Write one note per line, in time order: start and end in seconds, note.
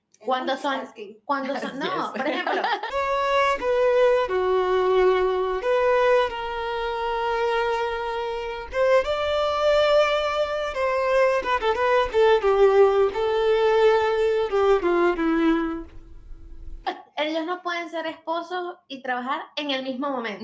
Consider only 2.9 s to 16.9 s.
2.90 3.58 C#5
3.60 4.28 B4
4.28 5.62 F#4
5.62 6.29 B4
6.29 8.68 A#4
8.72 9.04 C5
9.04 10.74 D5
10.74 11.42 C5
11.43 11.60 B4
11.60 11.75 A4
11.75 12.09 B4
12.12 12.41 A4
12.41 13.10 G4
13.13 14.49 A4
14.49 14.82 G4
14.82 15.16 F4
15.16 15.84 E4